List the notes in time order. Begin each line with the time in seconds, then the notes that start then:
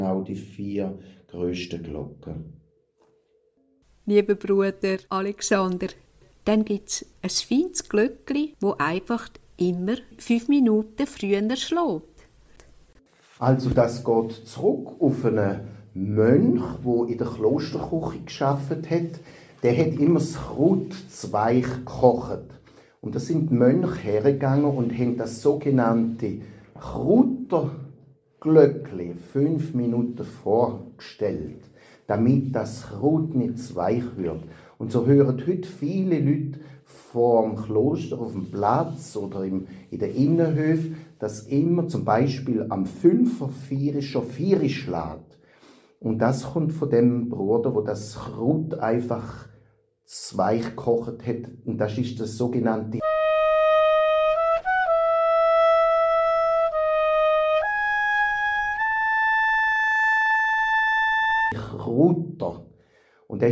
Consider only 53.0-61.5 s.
53.00 D#5
54.35 E5
54.64 F#5
54.86 E5
56.71 D#5
57.61 G#5
58.77 A5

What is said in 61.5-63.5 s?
Krutter. Und er